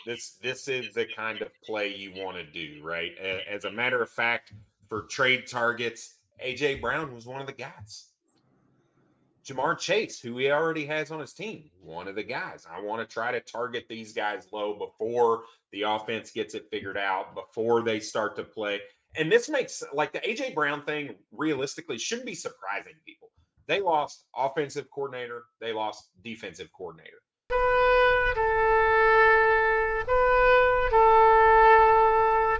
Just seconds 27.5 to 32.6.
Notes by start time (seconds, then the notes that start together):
27.50 B4
28.35 A4
30.07 B4
30.91 A4